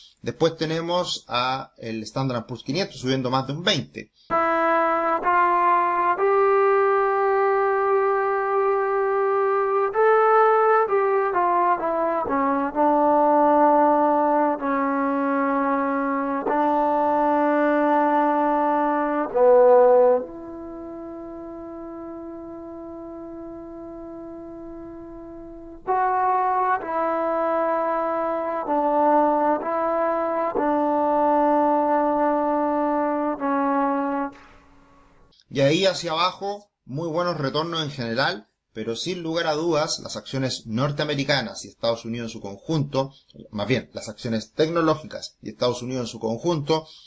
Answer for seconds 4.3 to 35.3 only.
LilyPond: \new Staff \with { instrumentName = "trombone" } { \time 4/4 \tempo 4 = 64 e'4 f'4 g'2~ | g'2 a'4 g'8 f'8 | e'8 cis'8 d'2 cis'4~ | cis'4 d'2. |
b4 e'2.~ | e'2. fis'4 | e'2 d'4 e'4 | d'2. cis'4 | }